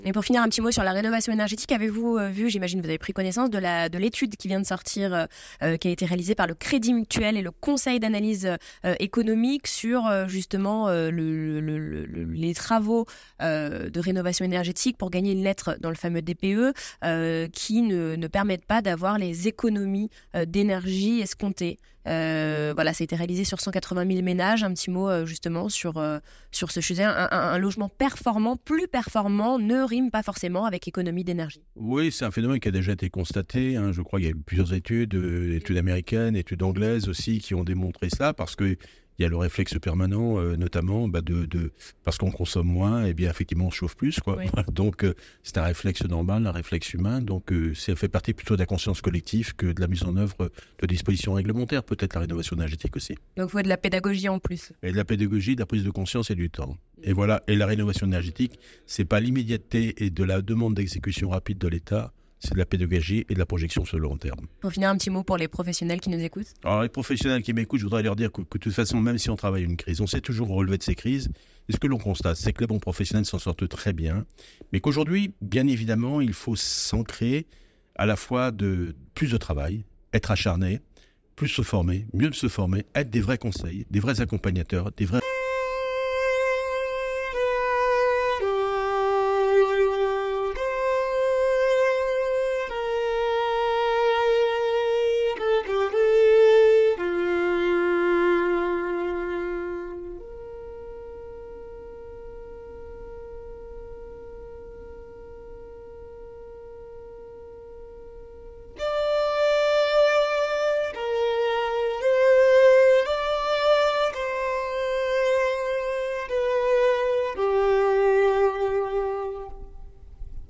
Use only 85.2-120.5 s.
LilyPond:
\new Staff \with { instrumentName = "violin" } { \time 4/4 \tempo 4 = 56 c''2 b'4 g'4~ | g'4 c''2 ais'4~ | ais'4. a'16 g'16 a'4 f'4~ | f'2 ais'2~ |
ais'1~ | ais'2 d''2 | ais'4 c''4 d''4 c''4~ | c''4 b'4 g'2 | }